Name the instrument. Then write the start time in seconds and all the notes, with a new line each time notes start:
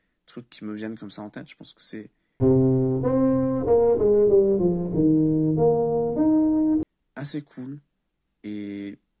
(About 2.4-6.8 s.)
tuba
2.40 C3
3.02 C4
3.66 A#3
3.98 G#3
4.29 G3
4.59 F3
4.93 D#3
5.56 A#3
6.16 D#4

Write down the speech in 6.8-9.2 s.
assez cool. Et